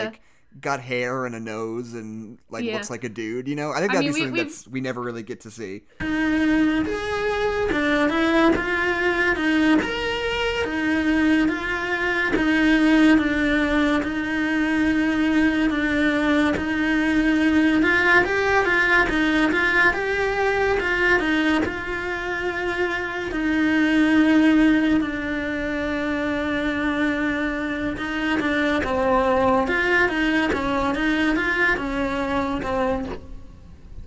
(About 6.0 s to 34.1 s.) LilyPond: \new Staff \with { instrumentName = "cello" } { \time 4/4 \tempo 4 = 71 dis'4 gis'4 d'8 e'8 f'4 | dis'8 ais'4 dis'4 f'4 dis'8~ | dis'8 d'4 dis'2 d'8~ | d'8 dis'4. f'8 g'8 f'8 dis'8 |
f'8 g'4 f'8 dis'8 f'4.~ | f'8 dis'2 d'4.~ | d'2 dis'8 d'8 c'4 | f'8 dis'8 cis'8 dis'8 f'8 cis'4 c'8 | }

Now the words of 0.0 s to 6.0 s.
like got hair and a nose and like Yeah. looks like a dude, you know? I think I that'd mean, be something we've- that's we never really get to see.